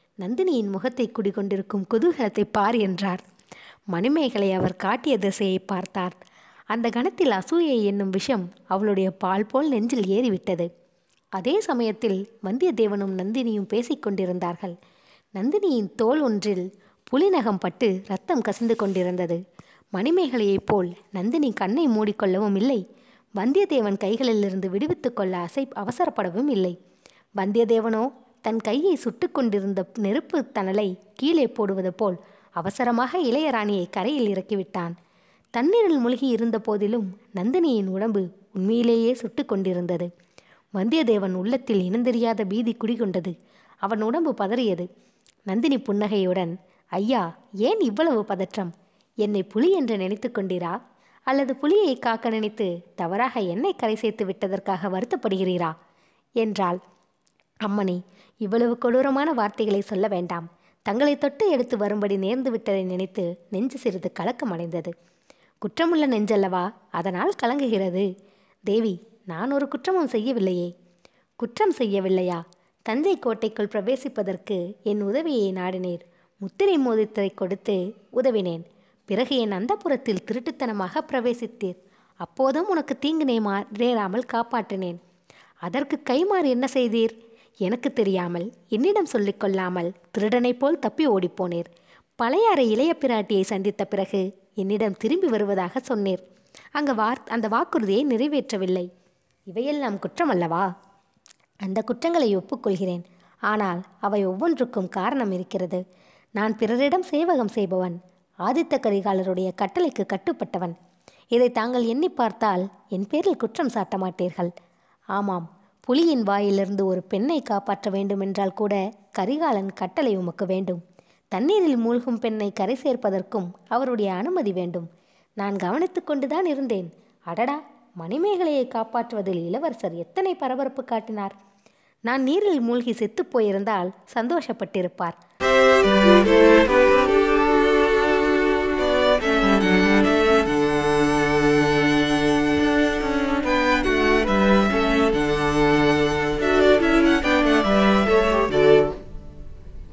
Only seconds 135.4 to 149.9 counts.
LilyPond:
<<
  \new Staff \with { instrumentName = "violin" } { \time 4/4 \tempo 4 = 142 e''4 d''4 c''4 b'4 | a'1 | d''4 e''4 fis''4 e''4 | fis''1~ |
fis''2. g''4 | fis''4 e''2 fis''4~ | fis''2 e''8 d''8 e''8 fis''8 | g''8 fis''8 e''2 d''4 | }
  \new Staff \with { instrumentName = "violin" } { \time 4/4 c''4 b'4 a'4 g'4~ | g'4 fis'2.~ | fis'4 a'2.~ | a'1~ |
a'2. b'4 | fis'4 b'4 a'2~ | a'1 | d''2 cis''4 a'4 | }
  \new Staff \with { instrumentName = "viola" } { \time 4/4 g'4. f'8 e'4 d'4~ | d'1~ | d'4 cis'4 d'4. cis'8 | d'1~ |
d'1~ | d'2 cis'4 d'4~ | d'2 fis'4 e'4 | d'4 b'4 a'8 g'8 fis'4 | }
  \new Staff \with { instrumentName = "cello" } { \time 4/4 c'4 g4 a4 b8 c'8 | d'1 | b4 a8 g8 fis8 g8 a4 | d1~ |
d4 d'4 cis'4 b4 | a4 g4 a4 d4~ | d2 d'4 cis'4 | b8 a8 g4 a4 d4 | }
>>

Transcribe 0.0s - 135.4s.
நந்தினியின் முகத்தை குடிகொண்டிருக்கும் குதூகலத்தை பார் என்றார். மணிமேகலை அவர் காட்டிய திசையை பார்த்தார். அந்த கணத்தில் அசூயை என்னும் விஷம் அவளுடைய பால் போல் நெஞ்சில் ஏறிவிட்டது. அதே சமயத்தில் வந்தியத்தேவனும் நந்தினியும் பேசிக்கொண்டிருந்தார்கள் நந்தினியின் தோல் ஒன்றில் புலிநகம் பட்டு ரத்தம் கசிந்து கொண்டிருந்தது. மணிமேகலையைப் போல் நந்தினி கண்ணை மூடிக்கொள்ளவும் இல்லை. வந்தியத்தேவன் கைகளிலிருந்து விடுவித்துக் கொள்ள அசை அவசரப்படவும் இல்லை. வந்தியத்தேவனோ தன் கையை சுட்டு கொண்டிருந்த நெருப்பு தணலை கீழே போடுவது போல் அவசரமாக இளையராணியை கரையில் இறக்கிவிட்டான். தண்ணீரில் மூழ்கி இருந்த போதிலும் நந்தினியின் உடம்பு உண்மையிலேயே சுட்டு கொண்டிருந்தது. வந்தியத்தேவன் உள்ளத்தில் இனந்தெரியாத பீதி குடிகொண்டது. அவன் உடம்பு பதறியது. நந்தினி புன்னகையுடன் ஐயா ஏன் இவ்வளவு பதற்றம்? என்னை புலி என்று நினைத்து கொண்டீரா? அல்லது புலியை காக்க நினைத்து தவறாக என்னை கரை சேர்த்து விட்டதற்காக வருத்தப்படுகிறீரா? என்றாள். அம்மணி இவ்வளவு கொடூரமான வார்த்தைகளை சொல்ல வேண்டாம். தங்களை தொட்டு எடுத்து வரும்படி நேர்ந்து விட்டதை நினைத்து நெஞ்சு சிறிது கலக்கமடைந்தது. குற்றமுள்ள நெஞ்சல்லவா? அதனால் கலங்குகிறது. தேவி நான் ஒரு குற்றமும் செய்யவில்லையே. குற்றம் செய்யவில்லையா? தஞ்சை கோட்டைக்குள் பிரவேசிப்பதற்கு என் உதவியை நாடினீர். முத்திரை மோதிரத்தை கொடுத்து உதவினேன். பிறகு என் அந்தப்புறத்தில் திருட்டுத்தனமாக பிரவேசித்தீர். அப்போதும் உனக்கு தீங்கு நேமா நேராமல் காப்பாற்றினேன். அதற்கு கைமாறு என்ன செய்தீர்? எனக்கு தெரியாமல் என்னிடம் சொல்லிக்கொள்ளாமல் திருடனைப் போல் தப்பி ஓடிப்போனீர். பழையாறை இளைய பிராட்டியை சந்தித்த பிறகு என்னிடம் திரும்பி வருவதாக சொன்னீர். அங்கு வார் அந்த வாக்குறுதியை நிறைவேற்றவில்லை. இவையெல்லாம் குற்றம் அல்லவா அந்த குற்றங்களை ஒப்புக்கொள்கிறேன். ஆனால் அவை ஒவ்வொன்றுக்கும் காரணம் இருக்கிறது. நான் பிறரிடம் சேவகம் செய்பவன் ஆதித்த கரிகாலருடைய கட்டளைக்கு கட்டுப்பட்டவன். இதை தாங்கள் எண்ணி பார்த்தால் என் பேரில் குற்றம் சாட்ட மாட்டீர்கள் ஆமாம் புலியின் வாயிலிருந்து ஒரு பெண்ணை காப்பாற்ற வேண்டுமென்றால் கூட கரிகாலன் கட்டளை உமக்கு வேண்டும். தண்ணீரில் மூழ்கும் பெண்ணை கரை சேர்ப்பதற்கும் அவருடைய அனுமதி வேண்டும். நான் கவனித்து கொண்டுதான் இருந்தேன். அடடா மணிமேகலையை காப்பாற்றுவதில் இளவரசர் எத்தனை பரபரப்பு காட்டினார். நான் நீரில் மூழ்கி செத்துப் போயிருந்தால் சந்தோஷப்பட்டிருப்பார்.